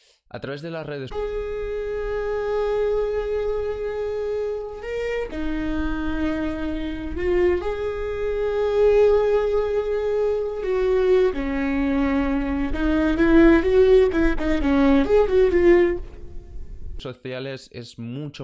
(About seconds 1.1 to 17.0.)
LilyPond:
\new Staff \with { instrumentName = "viola" } { \time 4/4 \tempo 4 = 129 gis'1~ | gis'1 | ais'4 dis'2.~ | dis'4 f'4 gis'2~ |
gis'1~ | gis'8 fis'4. cis'2~ | cis'4 dis'4 e'4 fis'4 | e'8 dis'8 cis'4 gis'8 fis'8 f'4 | }